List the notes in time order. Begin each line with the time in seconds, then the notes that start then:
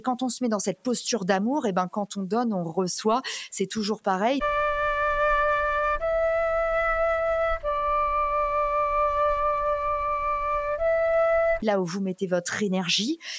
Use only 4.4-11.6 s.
4.40 D5
5.99 E5
7.63 D5
10.78 E5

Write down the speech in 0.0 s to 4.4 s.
Et quand on se met dans cette posture d'amour, et eh ben quand on donne, on reçoit. C'est toujours pareil.